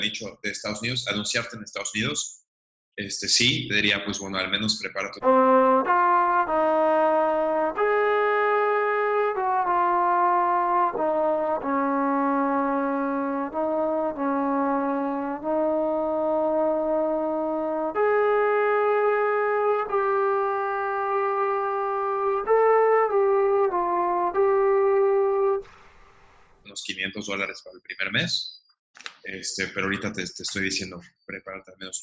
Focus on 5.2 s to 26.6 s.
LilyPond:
\new Staff \with { instrumentName = "trombone" } { \time 4/4 \tempo 4 = 94 c'4 f'4 dis'2 | gis'2~ gis'8 fis'8 f'4~ | f'4 dis'4 cis'2~ | cis'4 dis'4 cis'2 |
dis'1 | gis'2. g'4~ | g'2. a'4 | g'4 f'4 g'2 | }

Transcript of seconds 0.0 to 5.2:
nicho de Estados Unidos, anunciarte en Estados Unidos, este, sí, te diría, pues bueno, al menos prepárate